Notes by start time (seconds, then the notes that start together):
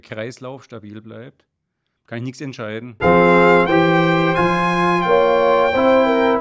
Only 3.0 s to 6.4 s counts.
3.00 F3 C4 G#4 F5
3.66 E3 G4 C5 G5
4.35 F3 F4 G#5
5.01 A#3 C#5 G5
5.72 C4 E4 C5
6.06 A#4